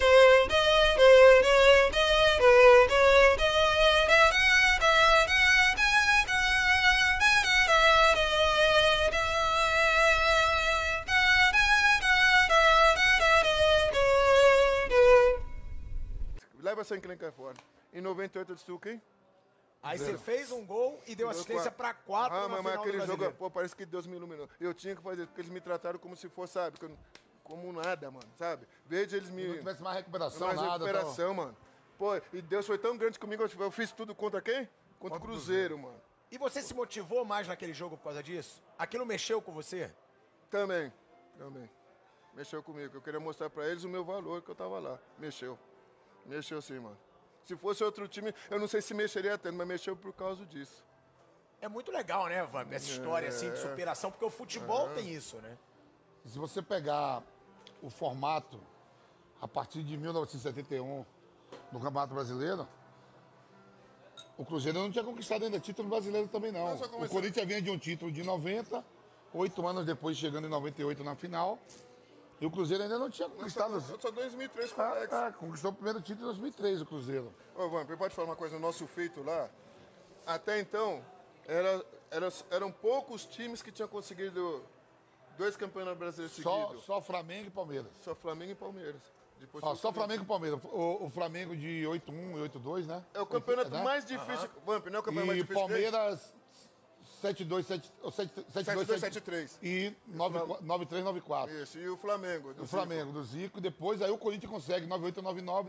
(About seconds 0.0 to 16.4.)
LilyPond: \new Staff \with { instrumentName = "violin" } { \time 4/4 \tempo 4 = 125 c''4 dis''4 c''4 cis''4 | dis''4 b'4 cis''4 dis''4~ | dis''8 e''8 fis''4 e''4 fis''4 | gis''4 fis''2 gis''8 fis''8 |
e''4 dis''2 e''4~ | e''2. fis''4 | gis''4 fis''4 e''4 fis''8 e''8 | dis''4 cis''2 b'4 | }